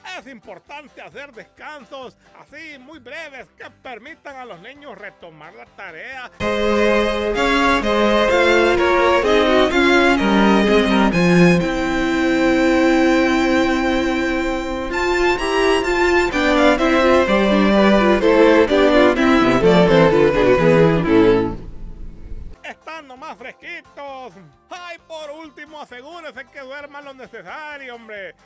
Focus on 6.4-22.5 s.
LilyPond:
<<
  \new Staff \with { instrumentName = "violin" } { \time 4/4 \tempo 4 = 127 dis''2 f''4 dis''4 | f''4 cis''4 dis''4 f''4 | dis''2 gis''4 g''4~ | g''1~ |
g''2 a''4 ais''4 | a''4 g''8 f''8 e''4 d''4~ | d''4 c''4 d''4 e''4 | d''8 c''8 b'2 a'4 | }
  \new Staff \with { instrumentName = "violin" } { \time 4/4 c''2 cis''4 c''4~ | c''4 ais'4 gis'8 fis'8 f'4 | ais'4 gis'8 ais'8 c''2~ | c''1~ |
c''1~ | c''4 d''4 c''2 | b'4 a'4 g'8 f'8 e'4 | a'4. gis'16 fis'16 gis'4 e'4 | }
  \new Staff \with { instrumentName = "viola" } { \time 4/4 gis'1 | f'2 dis'4 cis'4~ | cis'4 c'4 f'4 e'4~ | e'1~ |
e'2 f'4 g'4 | f'4 d'4 e'8 f'8 g'8 d'8 | g'8 f'8 e'4 d'4 c'8 b8 | a8 c'8 f'8 d'8 b8 e'16 d'16 cis'4 | }
  \new Staff \with { instrumentName = "cello" } { \time 4/4 gis2 cis'4 gis4 | a4 ais4 c'4 cis'4 | g4 gis8 g8 f4 c'4~ | c'1~ |
c'2 f'4 e'4 | f'4 b4 c'4 g4~ | g4 a4 b4 c'8 c8 | f8 e8 d8 b,8 e4 a,4 | }
>>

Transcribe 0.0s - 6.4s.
es importante hacer descansos así muy breves que permitan a los niños retomar la tarea